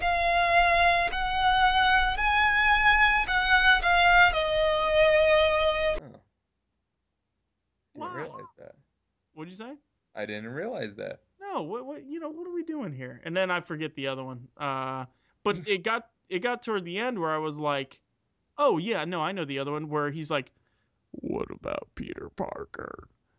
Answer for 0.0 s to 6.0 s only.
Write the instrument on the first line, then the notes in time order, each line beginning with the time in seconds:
violin
0.00 F5
1.12 F#5
2.17 G#5
3.27 F#5
3.82 F5
4.32 D#5